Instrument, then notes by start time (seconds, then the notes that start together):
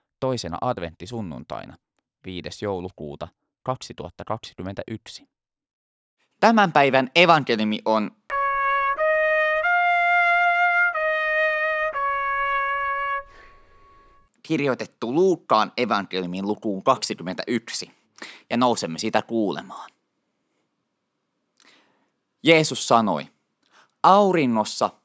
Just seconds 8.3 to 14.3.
trumpet
8.30 C#5
8.97 D#5
9.62 F5
10.93 D#5
11.93 C#5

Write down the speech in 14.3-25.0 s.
kirjoitettu Luukkaan evankeliumin lukuun 21 ja nousemme sitä kuulemaan. Jeesus sanoi, auringossa,